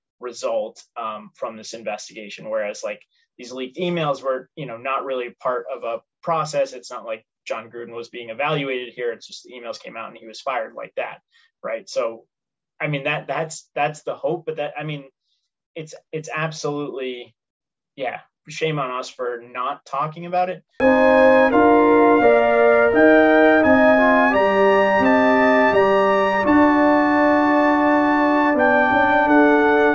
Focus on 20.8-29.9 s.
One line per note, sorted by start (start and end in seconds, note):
20.80 21.51 C4
20.80 21.52 D#4
20.80 21.50 C5
20.80 21.51 G#5
21.50 22.20 D4
21.50 22.22 F4
21.50 22.21 A#4
21.50 22.92 F5
22.20 22.90 A#3
22.20 23.61 A#4
22.20 22.91 D5
22.92 23.63 D#4
22.92 24.32 D#5
22.92 23.63 G5
23.61 24.34 C4
23.61 23.96 D#4
23.61 24.34 G#5
23.97 24.30 F4
24.30 24.99 G3
24.30 26.42 G4
24.30 25.02 D5
24.30 25.04 A#5
24.99 25.70 C4
24.99 25.73 D#5
24.99 25.74 A5
25.72 26.42 G3
25.72 29.26 D5
25.72 26.44 A#5
26.43 28.54 D4
26.43 28.55 F#4
26.43 28.58 A5
28.54 28.90 B3
28.54 29.95 D4
28.54 29.28 G5
28.91 29.26 C#4
29.26 29.95 D4
29.26 29.95 A4
29.26 29.95 F#5